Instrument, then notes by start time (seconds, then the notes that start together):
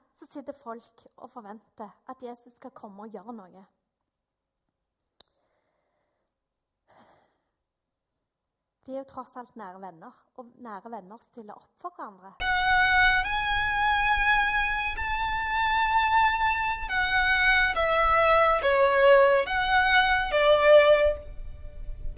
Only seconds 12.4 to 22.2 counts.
violin
12.40 F#5
13.24 G#5
14.96 A5
16.88 F#5
17.75 E5
18.62 C#5
19.46 F#5
20.31 D5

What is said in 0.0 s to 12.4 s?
så sitter folk og forventer at Jesus skal komme og gjøre noe. De er jo tross alt nære venner, og nære venner stiller opp for hverandre.